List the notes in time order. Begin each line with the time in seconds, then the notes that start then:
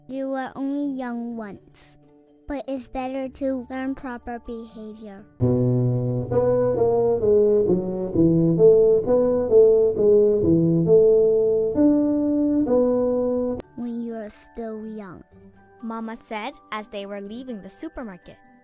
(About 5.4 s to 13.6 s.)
5.40 B2
6.31 B3
6.76 A#3
7.20 G#3
7.67 F#3
8.14 E3
8.57 A3
9.06 B3
9.49 A3
9.97 G#3
10.42 E3
10.85 A3
11.74 D4
12.66 B3